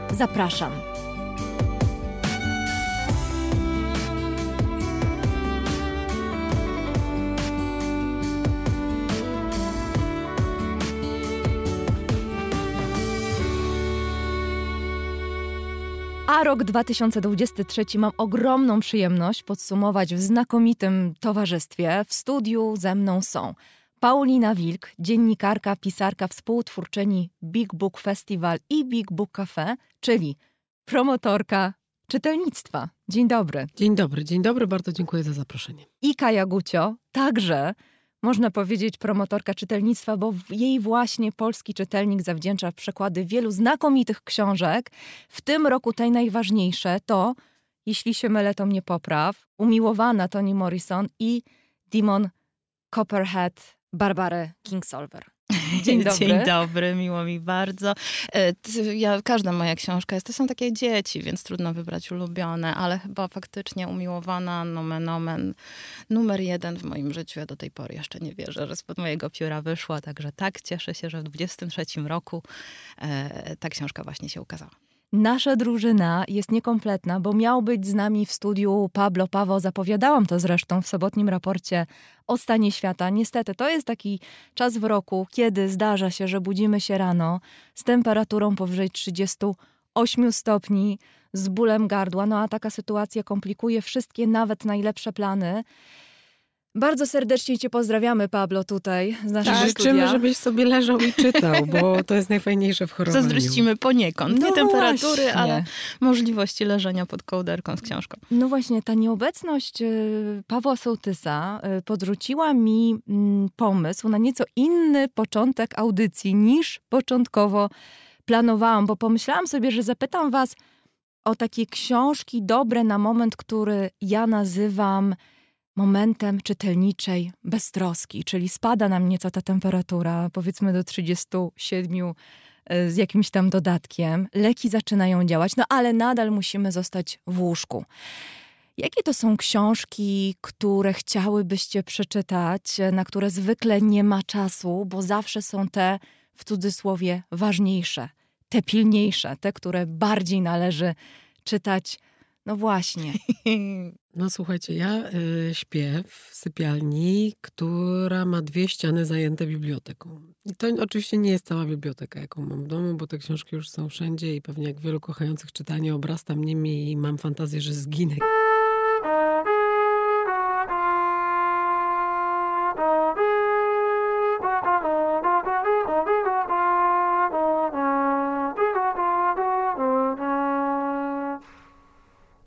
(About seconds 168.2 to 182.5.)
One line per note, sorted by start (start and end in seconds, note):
168.20 169.02 A4
169.03 169.45 D#4
169.45 170.26 G#4
170.26 170.67 F#4
170.68 172.75 F4
172.76 173.15 D#4
173.15 174.40 G#4
174.42 174.63 F#4
174.64 174.82 F4
174.82 175.23 D#4
175.23 175.44 F4
175.44 175.64 F#4
175.64 175.84 G#4
175.87 176.06 D#4
176.06 176.25 G#4
176.25 176.45 F#4
176.48 177.31 F4
177.31 177.72 D#4
177.72 178.55 C#4
178.57 178.74 G#4
178.74 178.95 F#4
178.95 179.36 F4
179.36 179.76 F#4
179.76 180.17 C4
180.17 181.41 C#4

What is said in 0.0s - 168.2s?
Zapraszam. A rok 2023 mam ogromną przyjemność podsumować w znakomitym towarzystwie. W studiu ze mną są Paulina Wilk, dziennikarka, pisarka, współtwórczyni Big Book Festival i Big Book Cafe, czyli promotorka czytelnictwa. Dzień dobry. Dzień dobry, dzień dobry, bardzo dziękuję za zaproszenie. I Kaja Gucio, także można powiedzieć promotorka czytelnictwa, bo jej właśnie polski czytelnik zawdzięcza przekłady wielu znakomitych książek. W tym roku tej najważniejsze to, jeśli się mylę, to mnie popraw, umiłowana Toni Morrison i Demon Copperhead Barbary Kingsolver. Dzień dobry. Dzień dobry, miło mi bardzo. E, ja, każda moja książka jest, to są takie dzieci, więc trudno wybrać ulubione, ale chyba faktycznie umiłowana nomen omen numer jeden w moim życiu. Ja do tej pory jeszcze nie wierzę, że spod mojego pióra wyszła, także tak cieszę się, że w 23 roku e, ta książka właśnie się ukazała. Nasza drużyna jest niekompletna, bo miał być z nami w studiu Pablo Pawo. Zapowiadałam to zresztą w sobotnim raporcie o stanie świata. Niestety to jest taki czas w roku, kiedy zdarza się, że budzimy się rano z temperaturą powyżej 38 stopni, z bólem gardła. No a taka sytuacja komplikuje wszystkie, nawet najlepsze plany. Bardzo serdecznie Cię pozdrawiamy, Pablo, tutaj z naszego tak, studia. Życzymy, żebyś sobie leżał i czytał, bo to jest najfajniejsze w chorowaniu. Zazdrościmy poniekąd. No nie temperatury, właśnie. ale możliwości leżenia pod kołderką z książką. No właśnie, ta nieobecność y, Pawła Sołtysa y, podrzuciła mi mm, pomysł na nieco inny początek audycji niż początkowo planowałam, bo pomyślałam sobie, że zapytam Was o takie książki dobre na moment, który ja nazywam momentem czytelniczej beztroski, czyli spada nam nieco ta temperatura, powiedzmy do 37 y, z jakimś tam dodatkiem. Leki zaczynają działać, no ale nadal musimy zostać w łóżku. Jakie to są książki, które chciałybyście przeczytać, na które zwykle nie ma czasu, bo zawsze są te w cudzysłowie ważniejsze, te pilniejsze, te, które bardziej należy czytać? No właśnie. No słuchajcie, ja y, śpię w sypialni, która ma dwie ściany zajęte biblioteką. I to oczywiście nie jest cała biblioteka, jaką mam w domu, bo te książki już są wszędzie i pewnie jak wielu kochających czytanie obrastam nimi i mam fantazję, że zginę